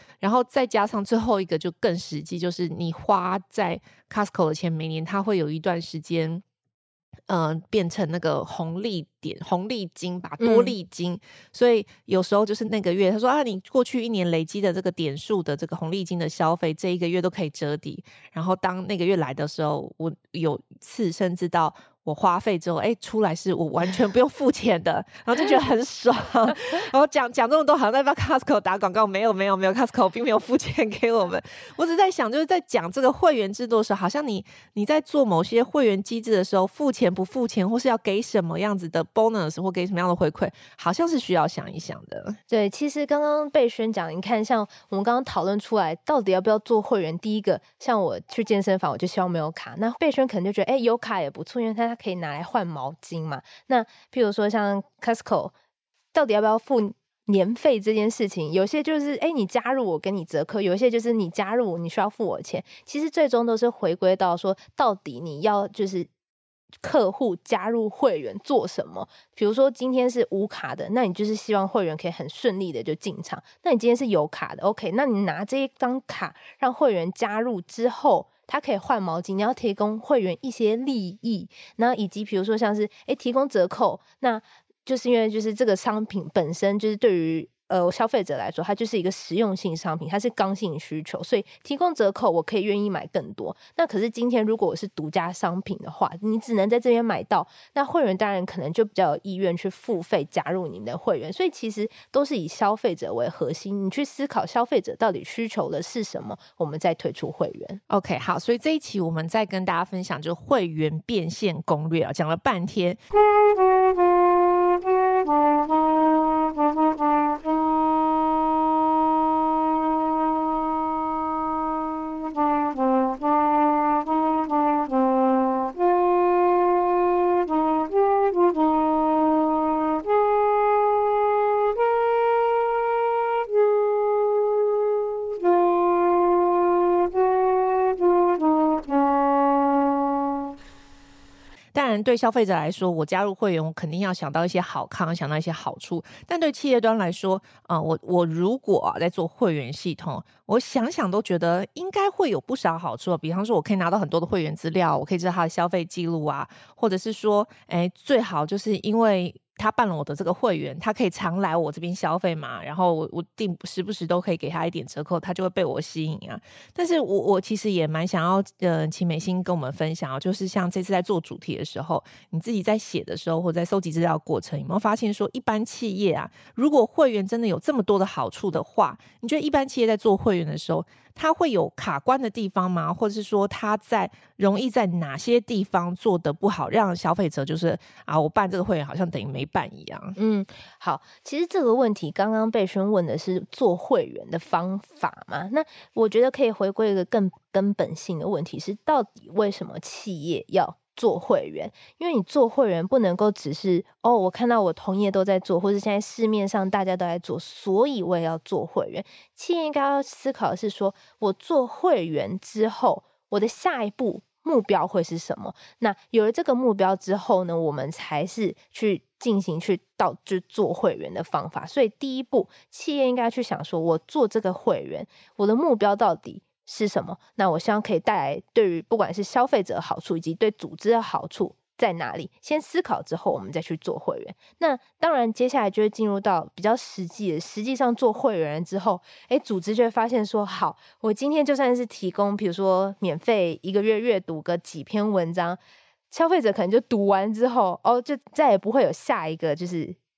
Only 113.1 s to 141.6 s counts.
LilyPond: \new Staff \with { instrumentName = "saxophone" } { \time 4/4 \tempo 4 = 70 gis'8 fis'8 f'4 fis'8 d'8 dis'4 | d'16 dis'16 d'8 dis'2.~ | dis'2~ dis'8. d'8 c'8 d'16~ | d'8. dis'8 d'8 c'4 f'4~ f'16~ |
f'8. dis'8 g'8 f'16 dis'4.~ dis'16 gis'16~ | gis'4.~ gis'16 ais'2 gis'16~ | gis'2 f'2 | fis'4 f'8 dis'8 cis'2 | }